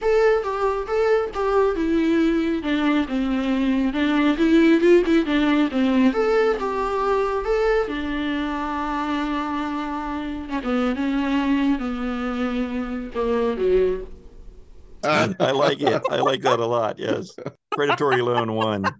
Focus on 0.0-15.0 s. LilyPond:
\new Staff \with { instrumentName = "viola" } { \time 4/4 \tempo 4 = 137 a'4 g'4 a'4 g'4 | e'2 d'4 c'4~ | c'4 d'4 e'4 f'8 e'8 | d'4 c'4 a'4 g'4~ |
g'4 a'4 d'2~ | d'1 | cis'16 b8. cis'2 b4~ | b2 ais4 fis4 | }